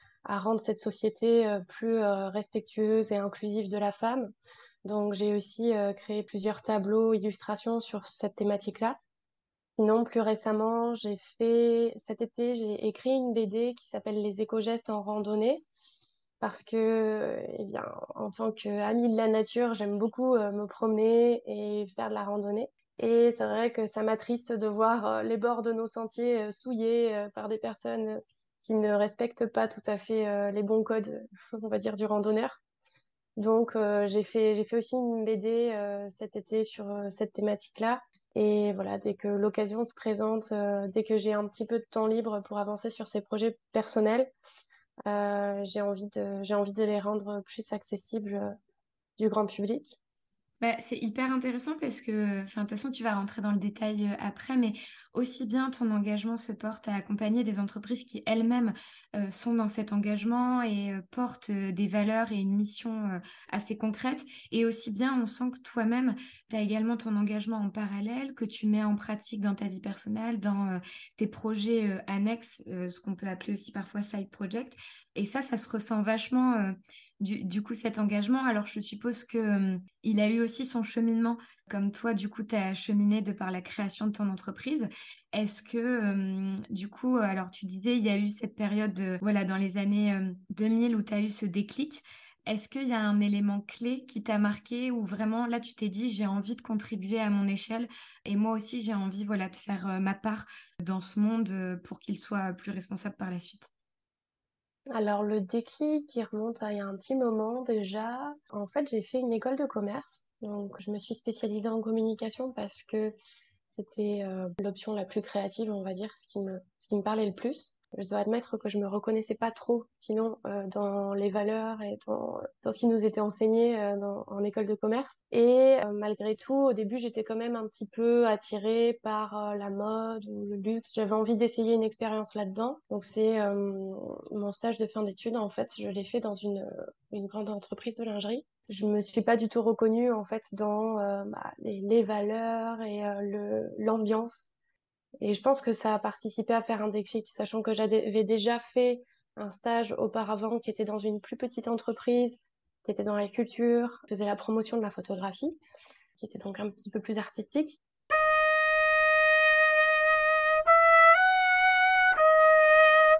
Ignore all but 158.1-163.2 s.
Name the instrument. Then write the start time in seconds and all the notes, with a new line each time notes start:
trumpet
158.10 D#5
160.66 E5
161.14 F#5
162.17 D#5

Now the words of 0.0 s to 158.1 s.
à rendre cette société euh, plus euh, respectueuse et inclusive de la femme. Donc j'ai aussi créé plusieurs tableaux, illustrations sur cette thématique-là. Sinon, plus récemment, j'ai fait cet été, j'ai écrit une BD qui s'appelle Les éco-gestes en randonnée parce que, eh bien, en tant qu'amie de la nature, j'aime beaucoup me promener et faire de la randonnée. Et c'est vrai que ça m'attriste de voir euh, les bords de nos sentiers euh, souillés euh, par des personnes qui ne respectent pas tout à fait les bons codes, on va dire, du randonneur. Donc j'ai fait j'ai fait aussi une BD cet été sur cette thématique-là. Et voilà, dès que l'occasion se présente, dès que j'ai un petit peu de temps libre pour avancer sur ces projets personnels, j'ai envie de j'ai envie de les rendre plus accessibles du grand public. Bah, c'est hyper intéressant parce que, enfin, de toute façon, tu vas rentrer dans le détail euh, après, mais aussi bien ton engagement se porte à accompagner des entreprises qui elles-mêmes euh, sont dans cet engagement et euh, portent des valeurs et une mission assez concrète. Et aussi bien, on sent que toi-même, tu as également ton engagement en parallèle, que tu mets en pratique dans ta vie personnelle, dans tes projets annexes, ce qu'on peut appeler aussi parfois side project. Et ça, ça se ressent vachement du, coup cet engagement. Alors je suppose que euh, il a eu aussi son cheminement, comme toi du coup tu as cheminé de par la création de ton entreprise. Est-ce que euh, du coup, alors tu disais il y a eu cette période voilà dans les années 2000 euh, où tu as eu ce déclic. Est-ce qu'il y a un élément clé qui t'a marqué ou vraiment là tu t'es dit j'ai envie de contribuer à mon échelle et moi aussi j'ai envie voilà de faire ma part dans ce monde pour qu'il soit plus responsable par la suite? Alors le déclic qui remonte à il y a un petit moment déjà. En fait, j'ai fait une école de commerce. Donc je me suis spécialisée en communication parce que c'était euh, l'option la plus créative, on va dire, ce qui me, ce qui me parlait le plus je dois admettre que je me reconnaissais pas trop, sinon euh, dans les valeurs et dans, dans, ce qui nous était enseigné euh, dans, en école de commerce. Et euh, malgré tout, au début, j'étais quand même un petit peu attirée par la mode ou le luxe. J'avais envie d'essayer une expérience là-dedans. Donc c'est mon stage de fin d'études. En fait, je l'ai fait dans une, une grande entreprise de lingerie. Je me suis pas du tout reconnue en fait dans bah, les, les, valeurs et le l'ambiance et je pense que ça a participé à faire un déclic, sachant que j'avais déjà fait un stage auparavant qui était dans une plus petite entreprise, qui était dans la culture, faisait la promotion de la photographie, qui était donc un petit peu plus artistique.